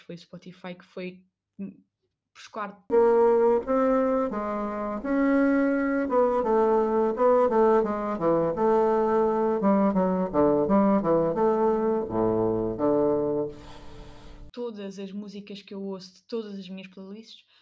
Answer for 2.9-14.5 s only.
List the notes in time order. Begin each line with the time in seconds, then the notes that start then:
2.90 A#3
3.65 C4
4.30 G#3
5.02 C#4
6.08 B3
6.43 A3
7.16 B3
7.49 A3
7.83 G#3
8.18 E3
8.55 A3
9.61 G3
9.93 F#3
10.32 D3
10.67 G3
11.02 E3
11.34 A3
12.08 A2
12.77 D3